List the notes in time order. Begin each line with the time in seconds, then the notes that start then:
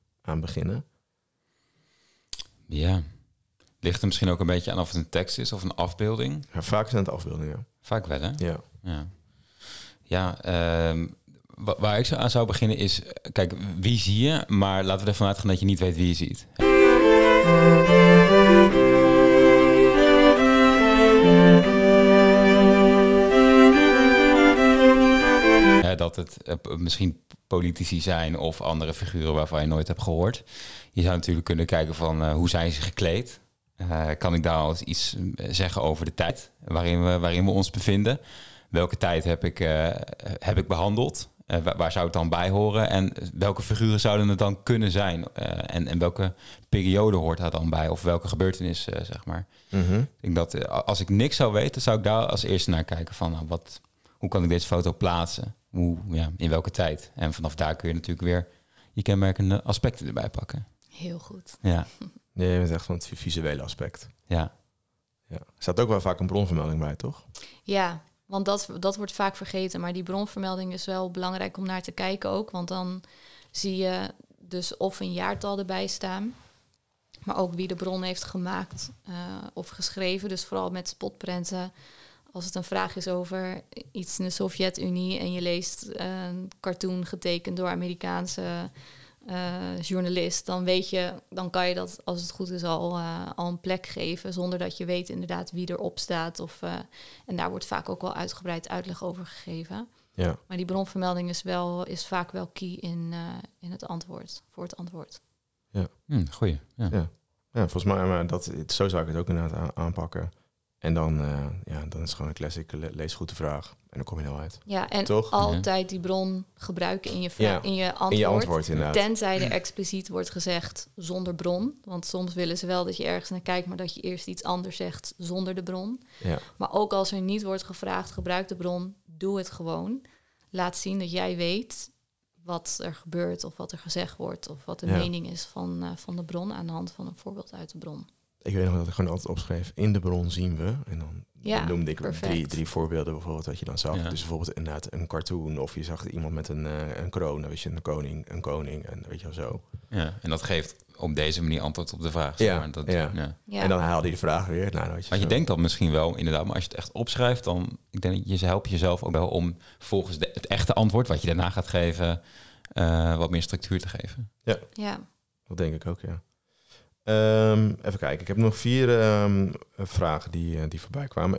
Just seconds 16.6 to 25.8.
16.60 C4 E4 G4 C5
16.81 B3
17.02 A3 A4
17.22 B4
17.43 E3 G4 C5
17.85 F3 A4 D5
18.27 G3 G4 B4
18.47 F4
18.69 C3 E4 G4 C5
19.93 B3 D4 D5
20.36 C4 E5
20.78 A3 A4
21.22 F3 D5
21.62 G3 B3 G4
23.30 C4 E5
23.71 B3 D4 G5
23.92 C4
24.17 D4
24.34 F5
24.56 C4 E5
24.77 C5
25.01 G5
25.19 B3 D4
25.40 A3 E4 C5
25.62 G3 B4